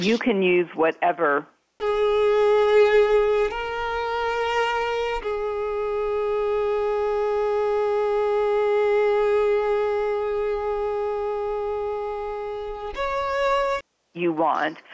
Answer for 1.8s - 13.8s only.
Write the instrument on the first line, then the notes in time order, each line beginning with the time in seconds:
violin
1.80 G#4
3.50 A#4
5.22 G#4
12.95 C#5